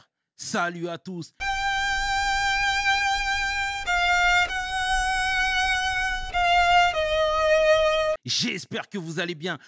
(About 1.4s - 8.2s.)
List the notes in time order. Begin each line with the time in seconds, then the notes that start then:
1.40 G5
3.86 F5
4.48 F#5
6.33 F5
6.93 D#5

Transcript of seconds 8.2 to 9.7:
J'espère que vous allez bien.